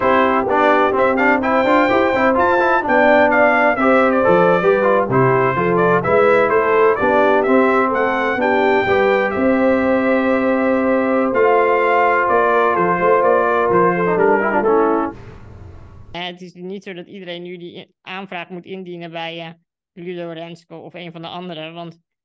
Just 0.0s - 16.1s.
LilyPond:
<<
  \new Staff \with { instrumentName = "trumpet" } { \time 4/4 \tempo 4 = 127 c''4 d''4 e''8 f''8 g''4~ | g''4 a''4 g''4 f''4 | e''8. d''2 c''4~ c''16~ | c''16 d''8 e''4 c''4 d''4 e''16~ |
e''8. fis''4 g''2 e''16~ | e''1 | f''2 d''4 c''4 | d''4 c''4 ais'4 a'4 | }
  \new Staff \with { instrumentName = "horn" } { \time 4/4 g'2. c''4~ | c''2 d''2 | c''4.~ c''16 b'4 g'4 a'16~ | a'8. b'4 a'4 g'4~ g'16~ |
g'8. a'4 g'4 b'4 c''16~ | c''1~ | c''2~ c''8 ais'8 a'8 c''8~ | c''8 ais'4 a'4 g'16 f'16 e'4 | }
  \new Staff \with { instrumentName = "trombone" } { \time 4/4 e'4 d'4 c'8 d'8 e'8 f'8 | g'8 e'8 f'8 e'8 d'2 | g'4 a'8. g'8 f'8 e'4 f'16~ | f'8. e'2 d'4 c'16~ |
c'4.~ c'16 d'4 g'4~ g'16~ | g'1 | f'1~ | f'4.~ f'16 dis'16 d'8 e'16 d'16 cis'4 | }
  \new Staff \with { instrumentName = "tuba" } { \time 4/4 c'4 b4 c'4. d'8 | e'8 c'8 f'4 b2 | c'4 f8. g4 c4 f16~ | f8. gis4 a4 b4 c'16~ |
c'8. a4 b4 g4 c'16~ | c'1 | a2 ais4 f8 a8 | ais4 f4 g4 a4 | }
>>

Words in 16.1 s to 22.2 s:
Hè. Het is niet zo dat iedereen nu die aanvraag moet indienen bij uh, Ludo Rensko of een van de anderen. Want